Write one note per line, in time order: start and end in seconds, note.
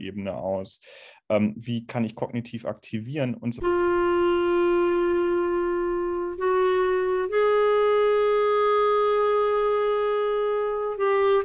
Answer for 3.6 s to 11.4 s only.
3.61 6.38 F4
6.38 7.28 F#4
7.28 10.97 G#4
10.97 11.43 G4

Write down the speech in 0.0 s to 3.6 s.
Ebene aus? Ähm, wie kann ich kognitiv aktivieren und so